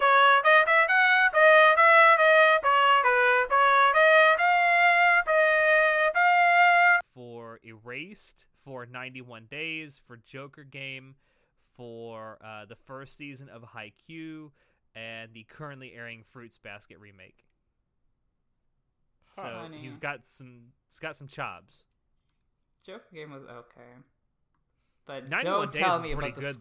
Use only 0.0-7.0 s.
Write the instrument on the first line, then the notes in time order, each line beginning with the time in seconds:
trumpet
0.00 C#5
0.43 D#5
0.66 E5
0.88 F#5
1.33 D#5
1.76 E5
2.17 D#5
2.63 C#5
3.03 B4
3.50 C#5
3.93 D#5
4.38 F5
5.26 D#5
6.14 F5